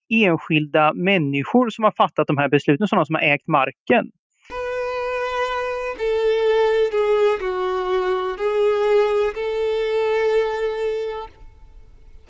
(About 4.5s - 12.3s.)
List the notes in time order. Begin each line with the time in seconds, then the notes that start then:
4.50 B4
5.98 A4
6.91 G#4
7.40 F#4
8.37 G#4
9.34 A4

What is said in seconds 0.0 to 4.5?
enskilda människor som har fattat de här besluten, sådana som har ägt marken.